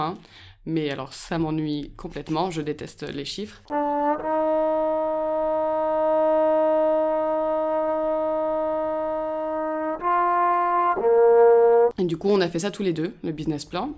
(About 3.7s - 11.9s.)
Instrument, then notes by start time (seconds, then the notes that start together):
trombone
3.70 D4
4.19 D#4
9.99 F4
10.99 A#3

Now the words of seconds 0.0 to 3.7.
hein, mais alors ça m'ennuie complètement, je déteste les chiffres.